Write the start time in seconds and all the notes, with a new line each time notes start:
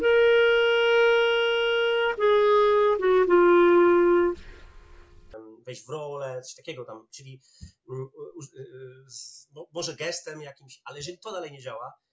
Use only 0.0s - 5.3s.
0.00 A#4
2.17 G#4
2.99 F#4
3.26 F4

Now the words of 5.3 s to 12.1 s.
wejść w rolę, coś takiego tam, czyli um, um, może gestem jakimś, ale jeżeli to dalej nie działa,